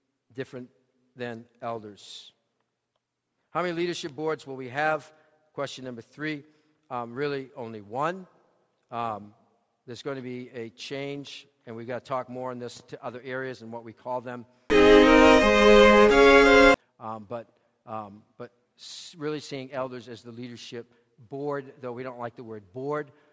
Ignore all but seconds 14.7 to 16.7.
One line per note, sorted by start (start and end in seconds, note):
14.70 15.41 C4
14.70 15.39 D#4
14.70 15.05 G#4
14.70 16.08 D#5
15.05 15.39 A#4
15.39 16.09 G#3
15.39 16.74 G#4
15.39 16.08 C5
16.09 16.74 C#4
16.09 16.44 C#5
16.09 16.74 F5
16.44 16.74 C5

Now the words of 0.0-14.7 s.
different than elders. How many leadership boards will we have? Question number three. Um, really, only one. Um, there's going to be a change, and we've got to talk more on this to other areas and what we call them.